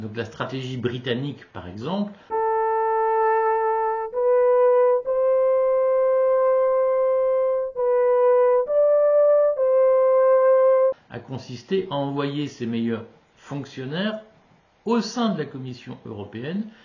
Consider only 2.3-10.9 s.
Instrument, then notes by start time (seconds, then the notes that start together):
horn
2.30 A4
4.12 B4
5.05 C5
7.75 B4
8.66 D5
9.56 C5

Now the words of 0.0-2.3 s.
Donc la stratégie britannique, par exemple,